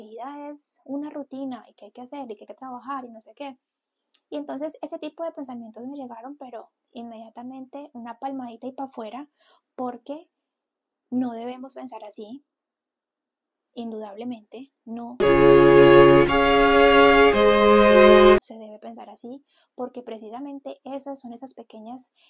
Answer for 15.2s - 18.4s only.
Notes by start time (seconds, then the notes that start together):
15.20 C#3 G#4 C#5
15.27 F4
16.26 C#4 G#4 C#5 F5
17.32 G#3 C5 D#5
17.90 F#4